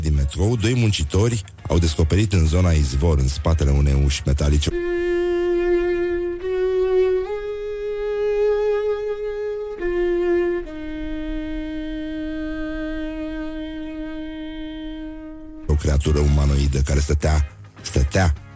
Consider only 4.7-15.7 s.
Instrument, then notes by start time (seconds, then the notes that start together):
viola
4.71 F4
6.40 F#4
7.24 G#4
9.79 F4
10.64 D#4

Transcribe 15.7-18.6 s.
o creatură umanoidă care stătea, stătea